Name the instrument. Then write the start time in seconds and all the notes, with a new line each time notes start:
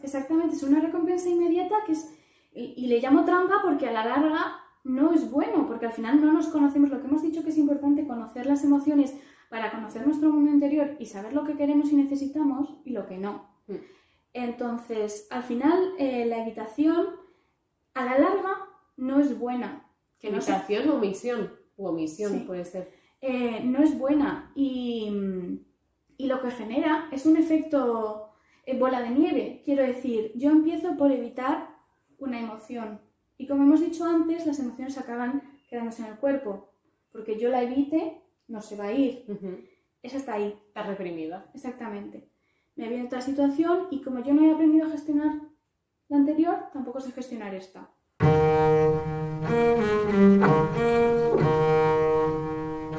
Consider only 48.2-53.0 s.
double bass
48.21 D#3
49.48 A#3
49.79 G#3
50.11 G3
50.47 D#3
50.75 A#3
51.40 D#3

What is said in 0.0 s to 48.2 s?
exactamente, es una recompensa inmediata que es, y, y le llamo trampa porque a la larga no es bueno, porque al final no nos conocemos. Lo que hemos dicho que es importante conocer las emociones para conocer nuestro mundo interior y saber lo que queremos y necesitamos y lo que no. Mm. Entonces, al final, eh, la evitación a la larga no es buena. Que no se- Evitación o omisión. U omisión Sí. puede ser. eh, no es buena y, y lo que genera es un efecto eh, bola de nieve. Quiero decir, yo empiezo por evitar una emoción y como hemos dicho antes, las emociones acaban quedándose en el cuerpo porque yo la evite, no se va a ir. Ujú. Esa está ahí, Está reprimida. exactamente. Me viene otra situación y como yo no he aprendido a gestionar la anterior, tampoco sé gestionar esta.